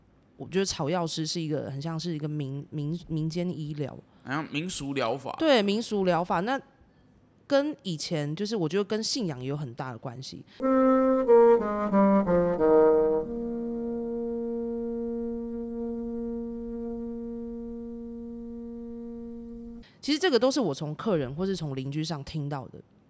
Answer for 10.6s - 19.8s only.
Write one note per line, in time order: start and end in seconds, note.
10.60 11.26 C4
11.26 11.58 A#3
11.58 11.90 G#3
11.90 12.23 G3
12.25 12.57 F3
12.57 13.23 D#3
13.23 19.82 A#3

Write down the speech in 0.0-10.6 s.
我觉得草药师是一个很像是一个民民民间医疗，好像民俗疗法。对，民俗疗法，那跟以前就是我觉得跟信仰也有很大的关系。